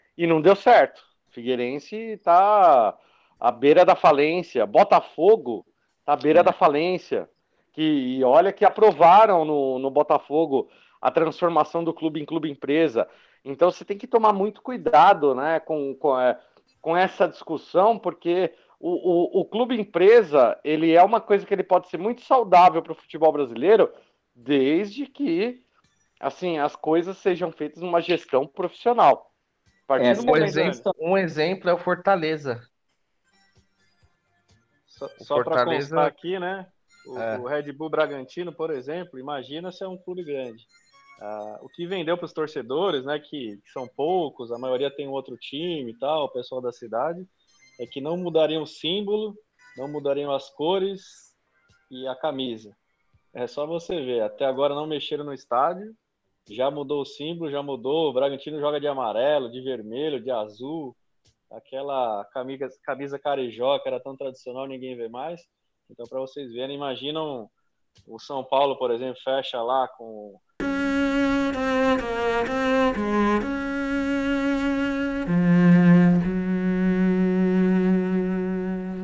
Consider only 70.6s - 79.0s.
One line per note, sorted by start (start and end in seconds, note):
70.60 71.53 C#4
71.53 71.99 C4
71.99 72.46 A#3
72.47 72.94 C4
72.95 73.41 G#3
73.41 75.26 C#4
75.26 76.20 F3
76.23 79.03 F#3